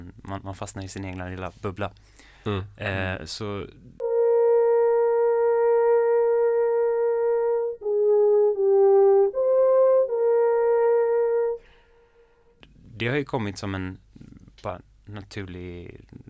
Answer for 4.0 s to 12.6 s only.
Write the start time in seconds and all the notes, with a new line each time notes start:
4.00 A#4
7.81 G#4
8.54 G4
9.33 C5
10.08 A#4